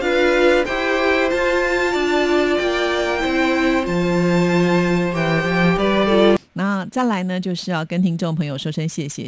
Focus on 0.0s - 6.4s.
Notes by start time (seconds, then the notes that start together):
0.00 D4 F4 B4 F5
0.65 E4 G4 C5 G5
1.29 F4 A5
1.91 D4 D5
2.57 A#3 G5
3.19 C4 E4 C5
3.83 F3 F4 A5
5.12 E3 G4 G5
5.43 F3
5.77 G3 B4 D5
6.05 F4 A4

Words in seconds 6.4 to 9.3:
那再来呢，就是要跟听众朋友说声谢谢。